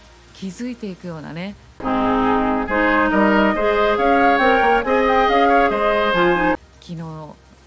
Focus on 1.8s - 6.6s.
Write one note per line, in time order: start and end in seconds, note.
1.80 2.66 G#2
1.80 2.68 C4
1.80 2.66 D#4
1.80 2.68 G#4
2.66 3.11 G#3
2.66 3.56 D#4
2.66 3.09 G#4
2.66 3.09 C5
3.09 3.54 G3
3.09 3.53 A#4
3.09 3.95 D#5
3.54 3.97 G#3
3.54 4.41 G#4
3.54 3.98 C5
3.97 4.38 C#4
3.97 4.84 C#5
3.97 4.37 F5
4.37 4.59 C4
4.37 4.84 A#4
4.37 4.80 G5
4.61 4.83 A#3
4.82 5.27 C4
4.82 6.14 G#4
4.82 5.48 D#5
4.82 5.03 G#5
5.07 5.28 G5
5.28 5.70 C#4
5.28 5.69 F5
5.48 5.69 C#5
5.69 6.12 G#3
5.69 6.55 C5
5.69 6.13 D#5
6.12 6.55 F3
6.12 6.35 F4
6.12 6.55 G#5
6.35 6.55 D#4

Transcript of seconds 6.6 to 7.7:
昨日